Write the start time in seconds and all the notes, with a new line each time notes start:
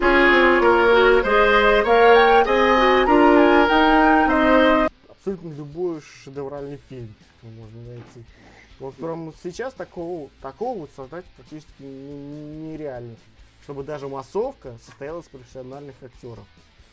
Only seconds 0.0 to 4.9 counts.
0.00 C#4 F4 G#4 C#5
0.30 C4
0.60 A#3 A#4
0.91 F#4
1.23 G#3 G#4 C5 D#5
1.83 A#3 A#4 C#5 F5
2.14 G5
2.44 C4 G#4 D#5 G#5
2.77 F#4
3.05 D4 F4 A#4 A#5
3.36 G#5
3.67 D#4 G5
4.26 C4 C5 D#5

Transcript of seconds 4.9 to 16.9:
абсолютно любой шедевральный фильм, который можно найти. Вот прям сейчас такого, такого вот создать практически нереально. Чтобы даже массовка состояла из профессиональных актеров.